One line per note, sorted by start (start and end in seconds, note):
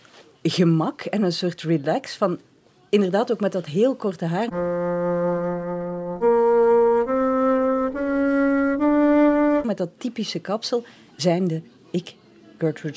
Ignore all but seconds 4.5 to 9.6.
4.50 6.19 F3
6.19 7.05 A#3
7.05 7.91 C4
7.93 8.78 C#4
8.78 9.64 D4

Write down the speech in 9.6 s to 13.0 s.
met dat typische kapsel, zijnde ik, Gertrude